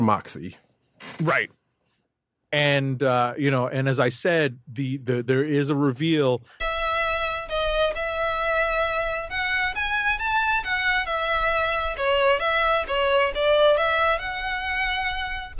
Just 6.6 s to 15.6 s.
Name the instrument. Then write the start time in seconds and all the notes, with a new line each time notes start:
violin
6.60 E5
7.48 D#5
7.95 E5
9.29 F#5
9.75 G#5
10.19 A5
10.64 F#5
11.06 E5
11.97 C#5
12.39 E5
12.87 C#5
13.34 D5
13.77 E5
14.18 F#5